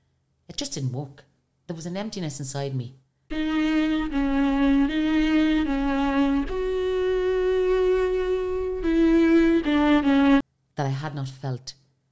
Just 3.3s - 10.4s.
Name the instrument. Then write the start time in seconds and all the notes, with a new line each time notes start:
viola
3.31 D#4
4.10 C#4
4.88 D#4
5.65 C#4
6.48 F#4
8.83 E4
9.65 D4
10.03 C#4